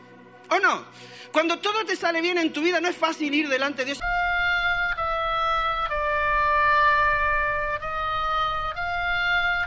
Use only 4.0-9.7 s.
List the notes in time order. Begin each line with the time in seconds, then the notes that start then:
4.00 F5
4.97 E5
5.89 D5
7.81 D#5
8.75 F5